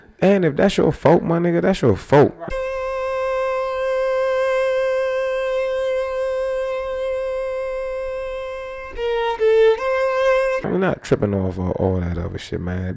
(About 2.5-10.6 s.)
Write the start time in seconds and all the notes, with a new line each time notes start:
2.50 C5
8.96 A#4
9.38 A4
9.78 C5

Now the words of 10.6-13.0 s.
I'm not tripping off all, all that other shit, man.